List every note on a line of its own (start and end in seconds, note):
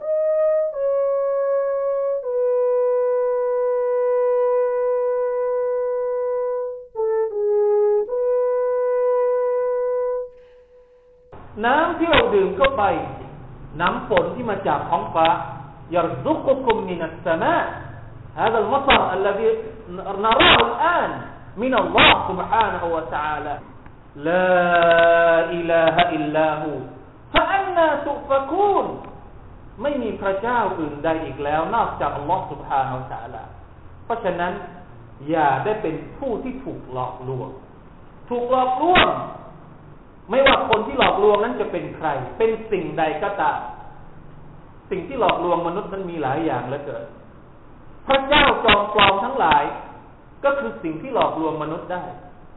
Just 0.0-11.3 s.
0.00 0.73 D#5
0.73 2.23 C#5
2.23 6.91 B4
6.94 7.30 A4
7.30 8.05 G#4
8.07 10.32 B4